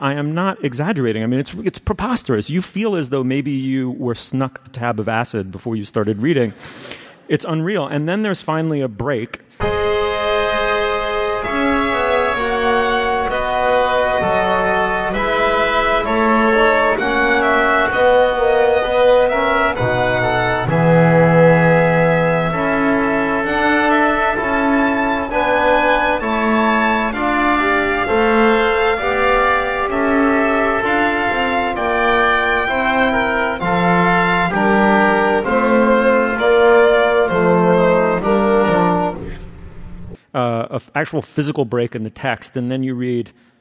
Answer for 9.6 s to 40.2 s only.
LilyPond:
<<
  \new Staff \with { instrumentName = "violin" } { \time 4/4 \tempo 4 = 65 dis''2 e''4 fis''4 | dis''2 e''4 cis''4 | fis''8 e''8 dis''4. e''8 fis''4 | e''2. fis''8 e''8 |
a''4 gis''4 a''4 f''4~ | f''2 e''4 f''4 | g''2 f''4 ais'4 | c''4 d''4 c''4 ais'4 | }
  \new Staff \with { instrumentName = "oboe" } { \time 4/4 c''2 cis''2 | b'4 a'4 b'4 a'4 | fis'2 b'8 ais'8 b'8 a'8 | gis'2 a'2~ |
a'4 b'4 cis''4 d''4 | c''4 d''4 a'2 | d''4 c''8 ais'8 a'4 g'4 | f'2~ f'8 dis'8 d'4 | }
  \new Staff \with { instrumentName = "trombone" } { \time 4/4 gis'2. fis'4~ | fis'2 e'4. dis'8 | cis'4 b8 ais8 b8 cis'8 dis'4 | b2 e'4 d'4 |
e'4 d'4 e'4 f'8 g'8 | a'4 g'2 f'4~ | f'4 e'4 f'4 d'4 | c'4 ais4 a4 ais8 d'8 | }
  \new Staff \with { instrumentName = "double bass" } { \time 4/4 gis2 cis'8 b8 ais4 | b4 fis4 gis4 a4 | ais4 b2 b,4 | e2 cis'4 d'4 |
cis'4 b4 a4 d'4 | a4 b4 cis'4 d'8 c'8 | ais4 c'4 f4 g4 | a4 ais4 f4 g8 f8 | }
>>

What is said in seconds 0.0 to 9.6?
I am not exaggerating. I mean, it's it's preposterous. You feel as though maybe you were snuck a tab of acid before you started reading. It's unreal. And then there's finally a break,